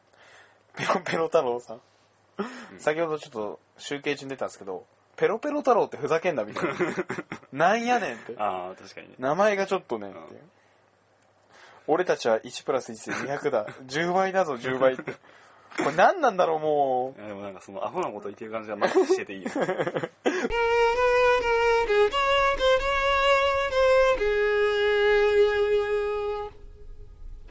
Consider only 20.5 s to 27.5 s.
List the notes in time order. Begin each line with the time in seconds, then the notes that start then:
20.50 A#4
20.95 B4
21.40 A#4
21.87 G#4
22.10 C#5
22.58 C5
22.79 C#5
23.70 C5
24.18 G#4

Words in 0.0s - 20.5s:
ペロペロ太郎さん。先ほどちょっと集計中に出たんですけど、ペロペロ太郎ってふざけんなみたいな。なんやねんって。ああ確かにね名前がちょっとね、っていう。俺たちは1プラス1で200だ。10倍だぞ、10倍って。これ何なんだろう、もいやでもなんかそのアホなこと言ってる感じはマックしてていいよう。